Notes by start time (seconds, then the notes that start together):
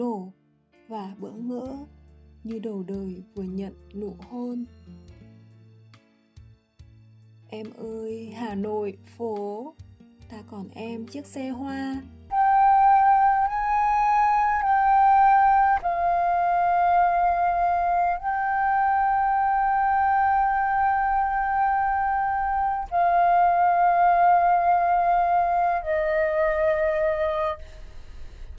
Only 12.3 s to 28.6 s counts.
12.30 G5
13.47 G#5
14.62 G5
15.82 F5
18.17 G5
22.90 F5
25.82 D#5